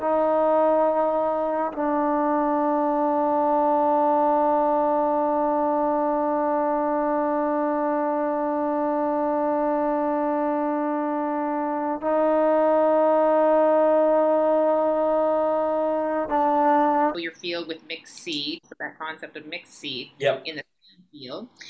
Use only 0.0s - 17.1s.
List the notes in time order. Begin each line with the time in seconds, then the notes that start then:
0.00 D#4
1.72 D4
12.01 D#4
16.28 D4